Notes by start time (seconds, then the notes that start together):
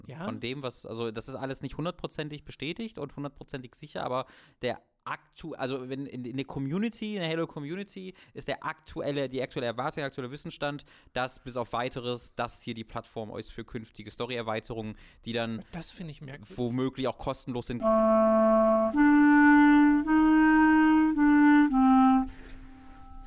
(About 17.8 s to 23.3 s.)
17.80 A3
18.93 D4
20.03 D#4
21.13 D4
21.68 C4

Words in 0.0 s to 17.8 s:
Ja? Von dem, was, also das ist alles nicht hundertprozentig bestätigt und hundertprozentig sicher, aber der aktu also wenn in, in der Community, in der Halo Community, ist der aktuelle, die aktuelle Erwartung, der aktuelle Wissensstand, dass bis auf weiteres, das hier die Plattform ist für künftige Story-Erweiterungen, die dann Das finde ich merkwürdig. womöglich auch kostenlos sind.